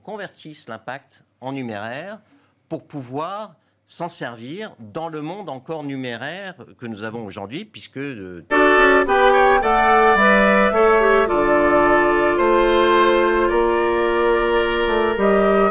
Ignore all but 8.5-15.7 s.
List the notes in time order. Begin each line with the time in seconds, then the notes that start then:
8.50 D4 F#4 A4 D5
8.77 C#4
9.05 B3 G4 B4 G5
9.32 C#5
9.60 A3 A4 D5 F#5
10.14 G3 B4 E5
10.71 A3 A4 C#5
11.00 G4
11.26 D3 F4 A4 D5
12.37 A3 C5
13.48 A#3 A#4 D5
14.87 A3
15.16 G3 G4 D#5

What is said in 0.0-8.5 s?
convertisse l'impact en numéraire pour pouvoir s'en servir dans le monde encore numéraire que nous avons aujourd'hui, puisque euh,